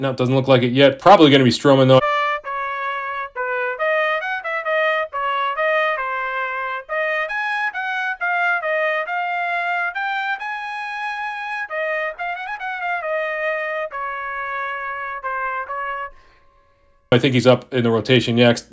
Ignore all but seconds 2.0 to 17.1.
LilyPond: \new Staff \with { instrumentName = "trumpet" } { \time 4/4 \tempo 4 = 136 d''4 cis''2 b'4 | dis''4 fis''8 e''8 dis''4 cis''4 | dis''4 c''2 dis''4 | gis''4 fis''4 f''4 dis''4 |
f''2 g''4 gis''4~ | gis''2 dis''4 f''8 fis''16 gis''16 | fis''8 f''8 dis''2 cis''4~ | cis''2 c''4 cis''4 | }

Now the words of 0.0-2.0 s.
No, it doesn't look like it yet. Probably going to be Stroman though.